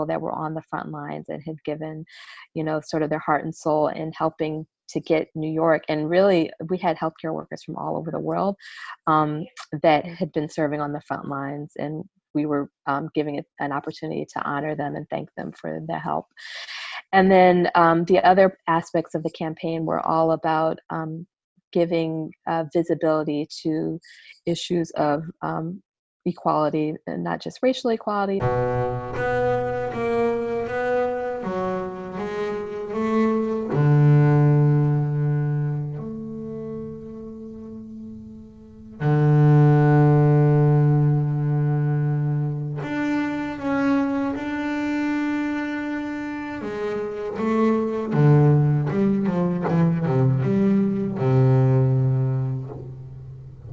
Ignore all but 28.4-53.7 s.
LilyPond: \new Staff \with { instrumentName = "double bass" } { \time 4/4 \tempo 4 = 79 b,4 b4 ais4 b4 | fis4 gis4 a4 d4~ | d2 a2~ | a2 d2~ |
d2. d'4 | cis'4 d'2. | gis4 a4 d4 g8 f8 | e8 c8 g4 c2 | }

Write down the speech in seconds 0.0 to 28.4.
that were on the front lines and had given you know sort of their heart and soul in helping to get New York. And really, we had healthcare workers from all over the world um, that had been serving on the front lines. And we were um, giving it an opportunity to honor them and thank them for the help. And then um, the other aspects of the campaign were all about um, giving uh, visibility to issues of um, equality, and not just racial equality,